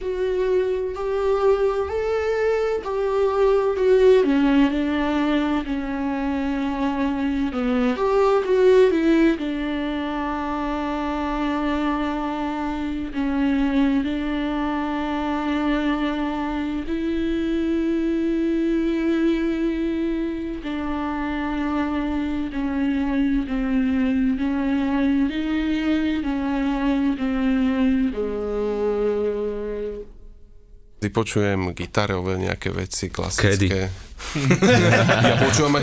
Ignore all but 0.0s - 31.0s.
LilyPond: \new Staff \with { instrumentName = "viola" } { \time 4/4 \tempo 4 = 64 fis'4 g'4 a'4 g'4 | fis'8 cis'8 d'4 cis'2 | b8 g'8 fis'8 e'8 d'2~ | d'2 cis'4 d'4~ |
d'2 e'2~ | e'2 d'2 | cis'4 c'4 cis'4 dis'4 | cis'4 c'4 gis2 | }